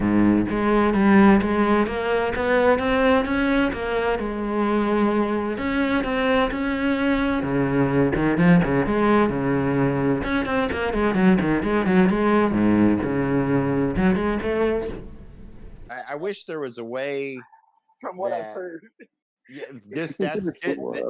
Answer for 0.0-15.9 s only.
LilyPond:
\new Staff \with { instrumentName = "cello" } { \time 4/4 \tempo 4 = 129 gis,4 gis4 g4 gis4 | ais4 b4 c'4 cis'4 | ais4 gis2. | cis'4 c'4 cis'2 |
cis4. dis8 f8 cis8 gis4 | cis2 cis'8 c'8 ais8 gis8 | fis8 dis8 gis8 fis8 gis4 gis,4 | cis2 fis8 gis8 a4 | }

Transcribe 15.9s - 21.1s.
I, I wish there was a way. From what I've heard. Yeah, just that's it.